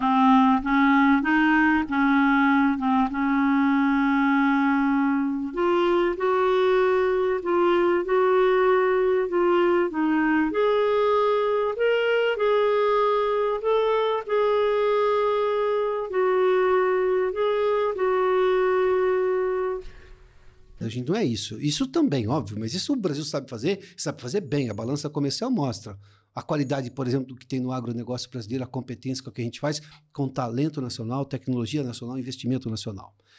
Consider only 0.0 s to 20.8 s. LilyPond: \new Staff \with { instrumentName = "clarinet" } { \time 4/4 \tempo 4 = 97 c'4 cis'4 dis'4 cis'4~ | cis'8 c'8 cis'2.~ | cis'4 f'4 fis'2 | f'4 fis'2 f'4 |
dis'4 gis'2 ais'4 | gis'2 a'4 gis'4~ | gis'2 fis'2 | gis'4 fis'2. | }